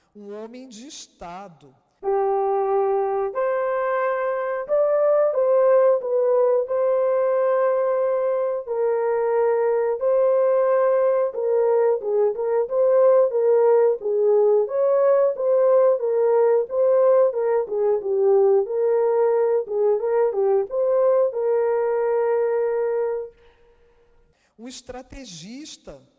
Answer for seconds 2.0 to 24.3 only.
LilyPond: \new Staff \with { instrumentName = "horn" } { \time 4/4 \tempo 4 = 90 g'2 c''2 | d''4 c''4 b'4 c''4~ | c''2 ais'2 | c''2 ais'4 gis'8 ais'8 |
c''4 ais'4 gis'4 cis''4 | c''4 ais'4 c''4 ais'8 gis'8 | g'4 ais'4. gis'8 ais'8 g'8 | c''4 ais'2. | }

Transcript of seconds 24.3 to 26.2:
um estrategista